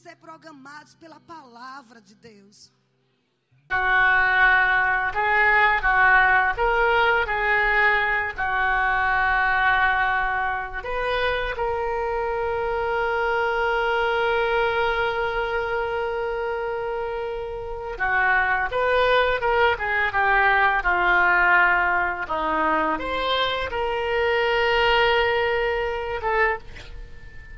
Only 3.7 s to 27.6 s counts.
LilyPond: \new Staff \with { instrumentName = "oboe" } { \time 4/4 \tempo 4 = 84 fis'2 gis'4 fis'4 | ais'4 gis'4. fis'4.~ | fis'2 b'4 ais'4~ | ais'1~ |
ais'1 | fis'4 b'4 ais'8 gis'8 g'4 | f'2 dis'4 c''4 | ais'2.~ ais'8 a'8 | }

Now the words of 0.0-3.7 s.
ser programados pela palavra de Deus.